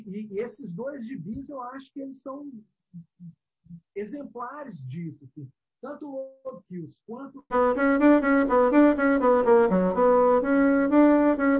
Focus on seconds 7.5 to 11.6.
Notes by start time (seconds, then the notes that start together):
7.50 B3
7.75 C#4
7.99 D4
8.21 C#4
8.48 B3
8.71 D4
8.96 C#4
9.20 B3
9.44 A#3
9.69 F#3
9.93 B3
10.41 C#4
10.89 D4
11.37 C#4